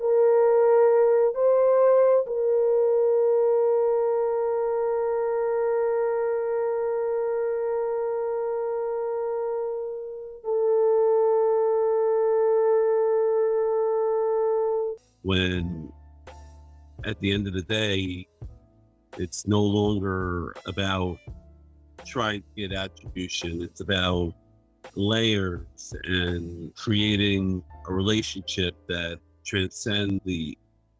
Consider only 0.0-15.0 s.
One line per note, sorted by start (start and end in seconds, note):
0.00 1.34 A#4
1.34 2.25 C5
2.26 10.43 A#4
10.43 14.98 A4